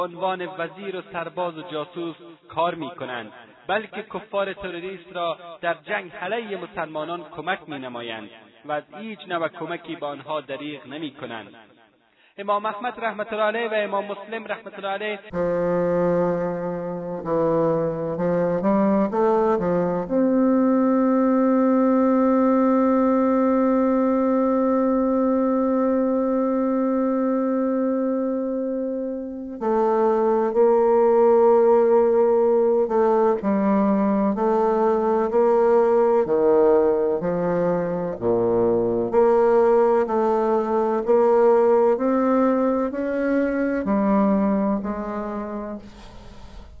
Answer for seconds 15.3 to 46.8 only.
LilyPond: \new Staff \with { instrumentName = "bassoon" } { \time 4/4 \tempo 4 = 63 f2 e4 f8 g8 | a8 f8 c'2.~ | c'1~ | c'2. a4 |
ais2~ ais8 a8 g4 | a4 ais4 dis4 f4 | ais,4 ais4 a4 ais4 | c'4 cis'4 g4 gis4 | }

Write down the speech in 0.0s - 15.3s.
عنوان وزیر و سرباز و جاسوس کار می‌کنند بلکه کفار تروریست را در جنگ علیه مسلمانان کمک مینمایند. و از هیچ نوع کمکی به آنها دریغ نمی‌کنند. امام احمد رحمت الله علیه و امام مسلم رحمت الله علیه